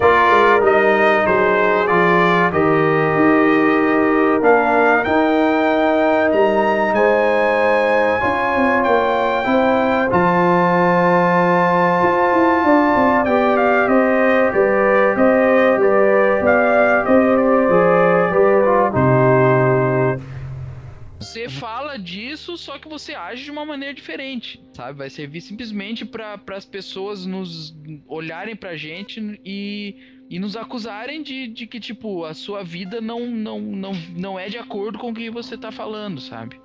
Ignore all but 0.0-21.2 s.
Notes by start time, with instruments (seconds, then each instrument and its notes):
0.00 tuba A#3, trombone F4, horn A#4, trumpet D5
0.29 tuba G#3
0.61 tuba G3, trombone D#4, trumpet D#5
1.25 tuba F#3, horn G#4, trumpet C5
1.87 tuba F3, trombone F4, trumpet D5
2.51 tuba D#3, trombone G4, horn A#4, trumpet D#5
3.15 tuba D#4
4.41 tuba A#3, trombone D4, trumpet F5
5.04 trombone D#4, tuba D#4, trumpet G5
6.31 tuba G3, trumpet A#5
6.92 tuba G#3, horn C5, trumpet G#5
8.19 tuba C#4, trombone F4, horn C#5
8.55 tuba C4
8.83 tuba A#3, trumpet G5
9.44 tuba C4, trombone E4
9.50 horn C5
10.10 tuba F3, trombone F4, trumpet A5
12.02 tuba F4
12.32 tuba E4
12.63 tuba D4, horn D5
12.95 tuba C4
13.25 tuba B3, trombone G4, trumpet G5
13.56 trumpet F5
13.87 tuba C4, horn C5, trumpet D#5
14.52 tuba G3, horn B4, trumpet D5
15.16 tuba C4, horn C5, trumpet D#5
15.76 tuba G3, horn B4, trumpet D5
16.40 tuba B3, horn D5, trumpet F5
17.05 tuba C4, horn C5, trumpet D#5
17.36 trumpet D5
17.69 tuba F3, trombone G#4
18.30 tuba G3, trombone G4, horn B4
18.64 trombone F4
18.91 tuba C3, trombone D#4, horn G4, trumpet C5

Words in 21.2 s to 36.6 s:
você fala disso, só que você age de uma maneira diferente, sabe? Vai servir simplesmente para as pessoas nos olharem pra gente e e nos acusarem de, de que, tipo, a sua vida não, não, não, não é de acordo com o que você tá falando, sabe?